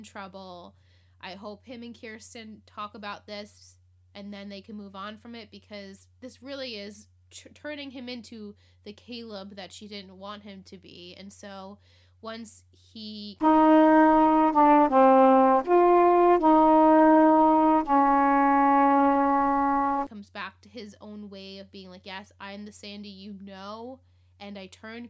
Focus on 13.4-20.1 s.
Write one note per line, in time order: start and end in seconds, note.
13.41 14.52 D#4
14.52 14.88 D4
14.88 15.63 C4
15.65 16.38 F4
16.38 17.83 D#4
17.83 20.05 C#4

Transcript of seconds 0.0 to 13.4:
trouble. I hope him and Kirsten talk about this and then they can move on from it because this really is tr- turning him into the Caleb that she didn't want him to be. And so once he